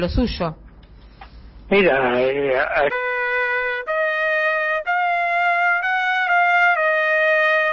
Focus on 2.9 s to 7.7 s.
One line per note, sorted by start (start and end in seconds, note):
2.90 3.85 B4
3.87 4.84 D#5
4.86 5.82 F5
5.82 6.28 F#5
6.28 6.76 F5
6.76 7.72 D#5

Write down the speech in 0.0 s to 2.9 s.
lo suyo. Mira, eh,